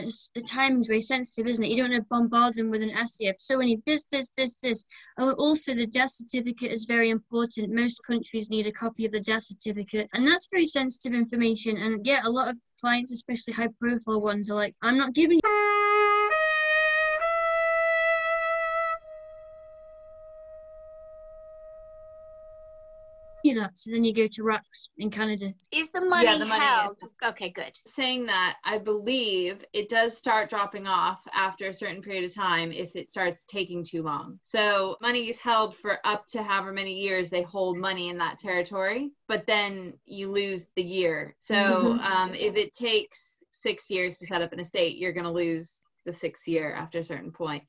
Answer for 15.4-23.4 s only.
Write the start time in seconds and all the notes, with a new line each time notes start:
15.43 G#4
16.30 D#5
17.20 E5
18.99 D#5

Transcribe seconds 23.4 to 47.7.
you that. So then you go to RACS in Canada. Is the money, yeah, the money held? Is. Okay, good. Saying that, I believe it does start dropping off after a certain period of time if it starts taking too long. So money is held for up to however many years they hold money in that territory, but then you lose the year. So mm-hmm. um, if it takes six years to set up an estate, you're going to lose the sixth year after a certain point.